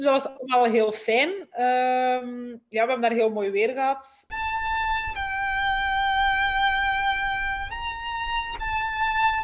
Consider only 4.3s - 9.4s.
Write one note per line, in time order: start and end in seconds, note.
4.30 5.15 A5
5.15 7.70 G5
7.70 8.56 A#5
8.59 9.44 A5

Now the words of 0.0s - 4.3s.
dat was allemaal heel fijn. Um, ja, we hebben daar heel mooi weer gehad,